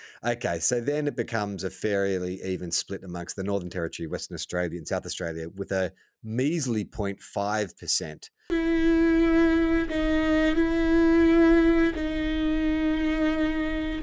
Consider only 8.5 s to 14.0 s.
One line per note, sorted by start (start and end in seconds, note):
8.50 9.88 E4
9.89 10.55 D#4
10.55 11.93 E4
11.95 14.01 D#4